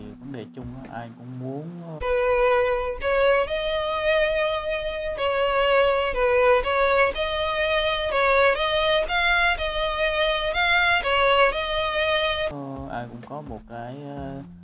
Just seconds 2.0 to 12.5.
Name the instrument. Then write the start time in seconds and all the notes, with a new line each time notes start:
violin
2.01 B4
3.01 C#5
3.47 D#5
5.17 C#5
6.14 B4
6.63 C#5
7.14 D#5
8.11 C#5
8.55 D#5
9.08 F5
9.57 D#5
10.53 F5
11.03 C#5
11.51 D#5